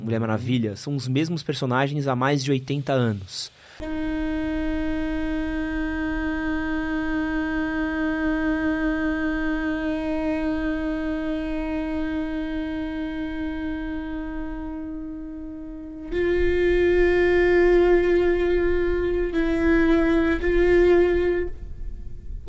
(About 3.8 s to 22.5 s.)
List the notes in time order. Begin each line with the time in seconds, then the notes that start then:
3.80 D#4
16.11 F4
19.33 E4
20.40 F4